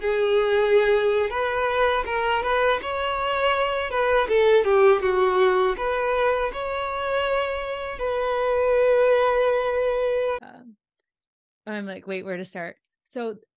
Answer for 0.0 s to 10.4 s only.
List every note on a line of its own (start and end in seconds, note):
0.00 1.30 G#4
1.30 2.04 B4
2.05 2.42 A#4
2.43 2.80 B4
2.81 3.90 C#5
3.90 4.27 B4
4.28 4.64 A4
4.64 5.01 G4
5.01 5.75 F#4
5.77 6.51 B4
6.53 7.99 C#5
7.99 10.39 B4